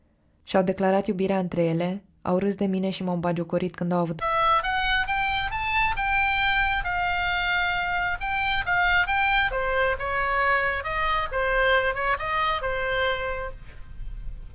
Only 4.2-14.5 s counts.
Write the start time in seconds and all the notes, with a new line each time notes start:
4.20 E5
4.63 F#5
5.06 G5
5.50 A5
5.96 G5
6.84 F5
8.20 G5
8.65 F5
9.06 G5
9.51 C5
9.99 C#5
10.83 D#5
11.31 C5
11.94 C#5
12.18 D#5
12.61 C5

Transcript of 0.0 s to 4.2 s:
Și-au declarat iubirea între ele, au râs de mine și m-au bagiocorit când au avut